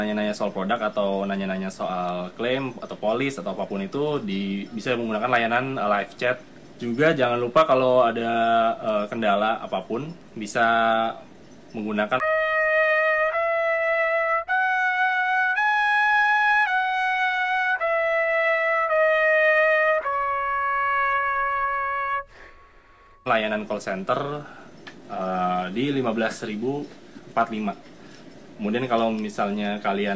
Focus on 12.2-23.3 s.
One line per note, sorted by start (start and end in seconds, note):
12.20 13.31 D#5
13.32 14.43 E5
14.47 15.55 F#5
15.55 16.66 G#5
16.66 17.78 F#5
17.80 18.89 E5
18.89 20.00 D#5
20.03 22.26 C#5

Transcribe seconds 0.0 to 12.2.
nanya-nanya soal produk atau nanya-nanya soal klaim atau polis atau apa pun itu di bisa menggunakan layanan live chat. Juga jangan lupa kalau ada eh, kendala apa pun bisa menggunakan